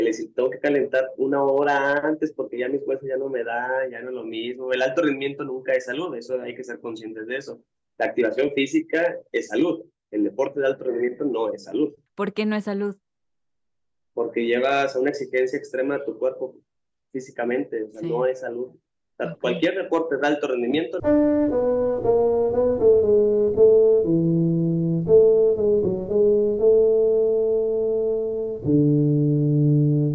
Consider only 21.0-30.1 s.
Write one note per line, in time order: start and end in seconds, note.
21.03 21.50 D4
21.50 22.01 B3
22.03 22.53 A#3
22.53 22.78 B3
22.79 23.02 A3
23.02 23.52 G#3
23.56 24.04 A3
24.04 25.05 E3
25.07 25.56 A3
25.56 25.82 G#3
25.83 26.08 F#3
26.08 26.58 G#3
26.58 28.62 A3
28.64 30.14 D3